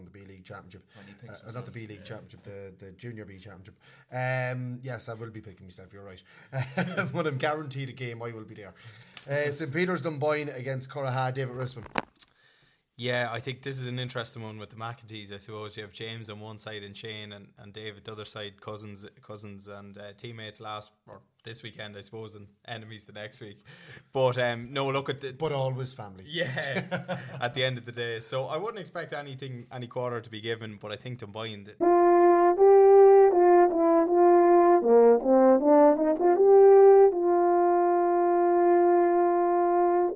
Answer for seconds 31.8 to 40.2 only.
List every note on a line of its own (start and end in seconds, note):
31.80 32.56 F4
32.56 33.31 G4
33.31 33.69 F4
33.70 34.06 E4
34.06 34.82 F4
34.82 35.20 A#3
35.22 35.60 C4
35.60 35.96 D4
35.96 36.15 D#4
36.19 36.36 F4
36.36 37.11 G4
37.11 40.15 F4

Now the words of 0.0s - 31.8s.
the B League Championship. Uh, not the B League Championship, the, the Junior B Championship. Um, yes, I will be picking myself, you're right. when I'm guaranteed a game, I will be there. Uh, St. Peter's Dunboyne against Curraha, David Rispin. Yeah, I think this is an interesting one with the McEntees. I suppose you have James on one side and Shane and, and David the other side, cousins, cousins and uh, teammates last or this weekend, I suppose, and enemies the next week. But um, no, look at the, But always family. yeah, at the end of the day. So I wouldn't expect anything, any quarter to be given, but I think Dunboyne, the,